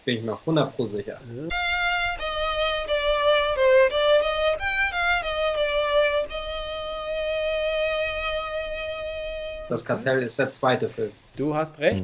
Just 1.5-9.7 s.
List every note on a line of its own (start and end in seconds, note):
1.50 2.17 F5
2.18 2.87 D#5
2.87 3.55 D5
3.55 3.90 C5
3.90 4.21 D5
4.21 4.55 D#5
4.59 4.92 G5
4.92 5.22 F5
5.22 5.56 D#5
5.56 6.24 D5
6.29 9.70 D#5